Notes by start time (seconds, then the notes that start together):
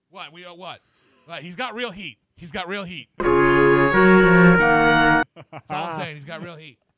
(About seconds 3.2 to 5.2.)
3.20 F4 G#4 C#5
3.26 C#3
3.91 F#3 F#4 A#4
4.24 F3
4.57 D#3 A#3 F#5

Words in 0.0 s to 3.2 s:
What? We uh, what? What? He's got real heat. He's got real heat.